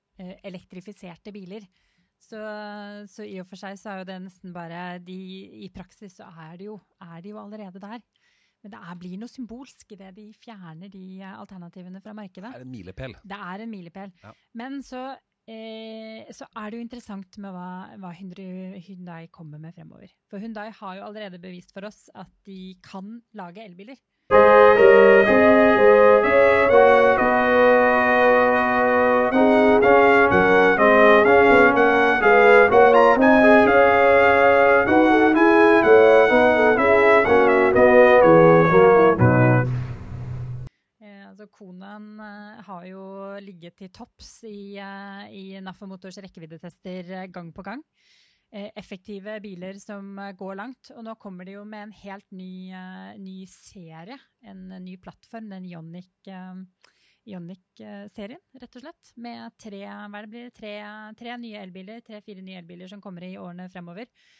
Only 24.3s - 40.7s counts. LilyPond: <<
  \new Staff \with { instrumentName = "trumpet" } { \time 4/4 \tempo 4 = 125 dis''1 | e''4 fis''4 dis''2~ | dis''2~ dis''8 fis''4 f''8~ | f''8 fis''4 dis''4 f''4 fis''8~ |
fis''8 f''4 fis''8 ais''8 gis''4 f''8~ | f''2 fis''4 gis''4 | fis''2 e''4 fis''8 e''8 | dis''4 cis''2 b'4 | }
  \new Staff \with { instrumentName = "horn" } { \time 4/4 c''4 cis''4 dis''4 c''4 | cis''2 b'2~ | b'2~ b'8 gis'4.~ | gis'8 ais'4 gis'2 ais'8~ |
ais'8 b'4 cis''4 dis''4 cis''8~ | cis''2 b'8 a'8 gis'4 | cis''4 b'8 a'8 gis'4 fis'4~ | fis'4 gis'4 fis'8 e'8 dis'4 | }
  \new Staff \with { instrumentName = "trombone" } { \time 4/4 gis'4 ais'4 gis'2~ | gis'4 fis'2.~ | fis'2~ fis'8 dis'4 cis'8~ | cis'4. c'4 cis'4.~ |
cis'8 gis'4 fis'8 f'8 dis'8 gis'4~ | gis'2 fis'4 e'4~ | e'4 dis'4 e'4 cis'4 | b2 ais4 fis4 | }
  \new Staff \with { instrumentName = "tuba" } { \time 4/4 gis4 g4 c'4 gis4 | cis'4 ais4 b2~ | b2~ b8 c'4 cis'8~ | cis'8 fis4 gis4 cis'8 b8 ais8~ |
ais8 gis4 ais4 c'4 cis'8~ | cis'2 dis'4 e'4 | a4 b4 cis'4 ais4 | b4 e4 fis4 b,4 | }
>>